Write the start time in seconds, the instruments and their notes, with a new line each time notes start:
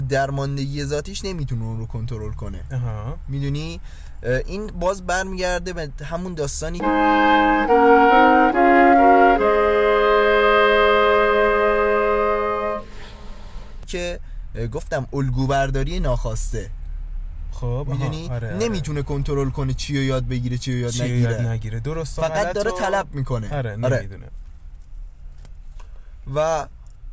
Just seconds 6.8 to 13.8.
6.80 bassoon G#3, clarinet D#4, oboe C5, flute G#5
7.66 bassoon A#3, clarinet C#4, oboe A#4, flute F#5
8.08 bassoon C4, clarinet D#4
8.51 bassoon C#4, clarinet F4, oboe G#4, flute F5
8.97 clarinet F#4, oboe A#4
9.34 bassoon G#3, clarinet G#4, oboe C5
9.41 flute D#5